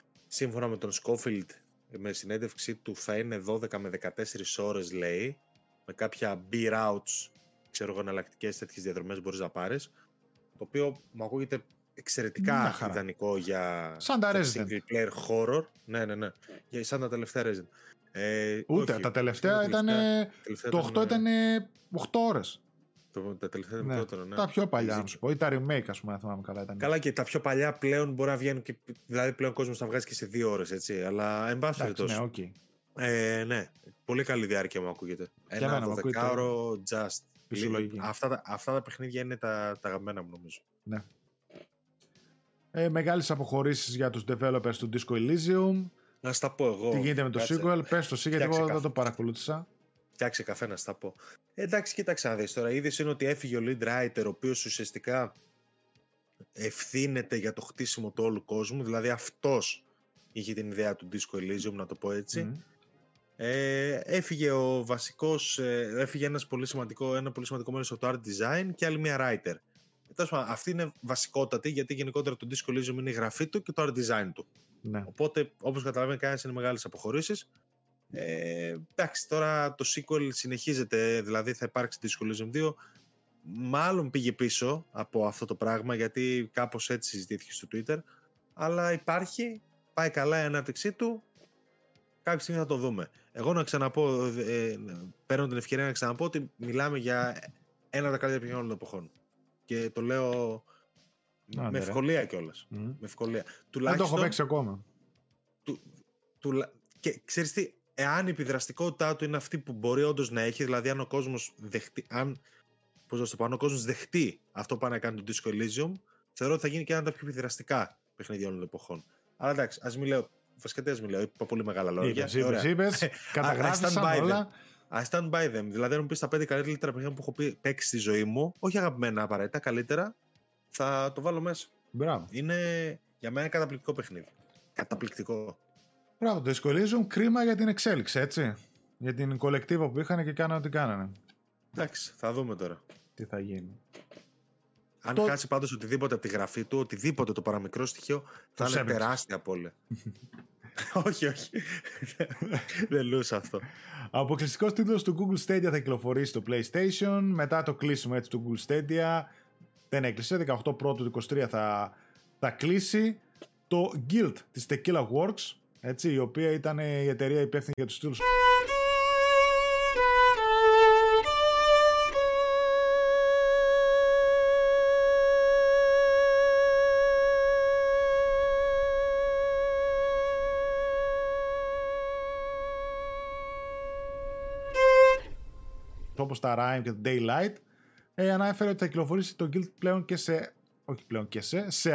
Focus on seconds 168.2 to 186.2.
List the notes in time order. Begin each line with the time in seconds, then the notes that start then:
168.20 B4
168.67 C#5
169.95 B4
170.36 A4
171.24 D5
172.13 C#5
184.74 C5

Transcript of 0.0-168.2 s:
σύμφωνα με τον Schofield με συνέντευξή του θα είναι 12 με 14 ώρες λέει με κάποια B-routes ξέρω εγώ εναλλακτικές τέτοιες διαδρομές μπορείς να πάρεις το οποίο μου ακούγεται Μια εξαιρετικά χαρά. ιδανικό για Σαν τα για Resident. single player horror ναι ναι ναι Για- σαν τα τελευταία Resident ε, Ούτε. όχι, τα τελευταία τα ήταν. τελευταία Το 8 ήταν 8 ώρες. το, τα τελευταία ήταν Ναι. μικρότερο, ναι. Τα πιο παλιά, να Έχεις σου πω. Ή τα remake, ας πούμε, αν θυμάμαι καλά. Ήταν. Καλά και τα πιο παλιά πλέον μπορεί να βγαίνουν και. Δηλαδή πλέον ο κόσμος τα βγάζει και σε δύο ώρες, έτσι. Αλλά εν πάση Εντάξει, ναι, περιπτώσει. οκ. Ε, ναι, πολύ καλή διάρκεια μου ακούγεται. εμένα Ένα μου ακούγεται 12ωρο just. φυσιολογική. Αυτά, τα- αυτά τα παιχνίδια είναι τα, τα αγαπημένα μου νομίζω. Ναι. Ε, Μεγάλες αποχωρήσεις για τους developers του Disco Elysium. Να στα πω εγώ. Τι γίνεται με το Κάτσε. sequel, πες το εσύ, γιατί Φτιάξε εγώ δεν καφέ. το παρακολούθησα. Φτιάξε καφέ να στα πω. Ε, εντάξει, κοίταξε να δεις τώρα. Είδε είναι ότι έφυγε ο lead writer, ο οποίος ουσιαστικά ευθύνεται για το χτίσιμο του όλου κόσμου. Δηλαδή αυτός είχε την ιδέα του Disco Elysium, να το πω έτσι. Μμ. Ε, έφυγε ο βασικός, ε, έφυγε ένας πολύ σημαντικό, ένα πολύ σημαντικό μέρος από το art design και άλλη μια writer. Ε, τέλος πάντων, αυτή είναι βασικότατη γιατί γενικότερα το Disco Elysium είναι η γραφή του και το art design του. Ναι. Οπότε, όπως καταλαβαίνει κανένας είναι μεγάλες αποχωρήσεις. Ε, εντάξει, τώρα το sequel συνεχίζεται, δηλαδή θα υπάρξει Disco Elysium 2. Μάλλον πήγε πίσω από αυτό το πράγμα γιατί κάπως έτσι συζητήθηκε στο Twitter. Αλλά υπάρχει, πάει καλά η ανάπτυξή του. Κάποια στιγμή θα το δούμε. Εγώ να ξαναπώ, ε, παίρνω την ευκαιρία να ξαναπώ ότι μιλάμε για ένα από τα καλύτερα παιχνίδια όλων των εποχών. Και το λέω Άντε, με ρε. ευκολία κιόλας. Μμ. Με ευκολία. Δεν το Τουλάχιστον, έχω παίξει ακόμα. του, τουλα- και ξέρεις τι, εάν η επιδραστικότητά του είναι αυτή που μπορεί όντως να έχει, δηλαδή αν ο κόσμος δεχτεί, αν, πώς να σου το πω, αν ο κόσμος δεχτεί αυτό που πάει να κάνει το Disco Elysium, θεωρώ ότι θα γίνει και ένα από τα πιο επιδραστικά παιχνίδια όλων των εποχών. Αλλά εντάξει, ας μην λέω, βασικά τι ας μην λέω, είπα πολύ μεγάλα λόγια. Είπες, Ε, είπες, ωραία. είπες, I stand καταγράφησαν by όλα. I stand by them. Δηλαδή, αν μου πεις τα πέντε καλύτερα παιχνίδια που έχω πει- παίξει στη ζωή μου, όχι αγαπημένα απαραίτητα, καλύτερα, θα το βάλω μέσα. Μπράβο. Είναι για μένα καταπληκτικό παιχνίδι. Καταπληκτικό. Μπράβο, το Disco Elysium κρίμα για την εξέλιξη, έτσι. Για την κολεκτίβα που είχαν και κάνανε ό,τι κάνανε. Εντάξει, θα δούμε τώρα. Τι θα γίνει. Αν Το- χάσει πάντως οτιδήποτε από τη γραφή του, οτιδήποτε το παραμικρό στοιχείο, θα είναι έπαιξε. τεράστια απώλεια. όχι, όχι. Δεν λούσα αυτό. Αποκλειστικός τίτλος του Google Stadia θα κυκλοφορήσει στο PlayStation. Μετά το κλείσιμο έτσι του Google Stadia. Δεν έκλεισε. 18 πρώτου του 23 θα, θα κλείσει. Το Guild της Tequila Works, έτσι, η οποία ήταν η εταιρεία υπεύθυνη για τους τίτλους